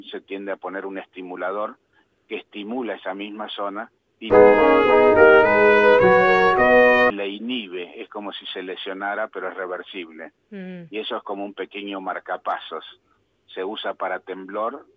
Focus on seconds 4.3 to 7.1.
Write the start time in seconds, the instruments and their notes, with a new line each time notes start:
4.30 tuba G#3, trombone B3, horn D#4, trumpet G#4
4.56 tuba A#3, trombone C#4
4.85 tuba B3, trombone D#4, horn G#4
5.15 tuba A#3, horn G4, trumpet A#4
5.42 tuba G#3, horn G#4, trumpet B4
5.72 horn B4
5.99 tuba F#3, trombone F#4, trumpet C#5
6.26 horn A#4
6.57 tuba B3, horn B4, trumpet D#5